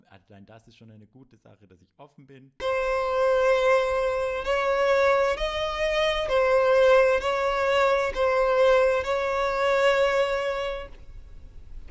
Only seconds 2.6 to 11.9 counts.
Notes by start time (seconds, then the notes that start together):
2.60 C5
4.44 C#5
5.37 D#5
6.28 C5
7.20 C#5
8.14 C5
9.03 C#5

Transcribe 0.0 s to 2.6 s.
Allein das ist schon eine gute Sache, dass ich offen bin.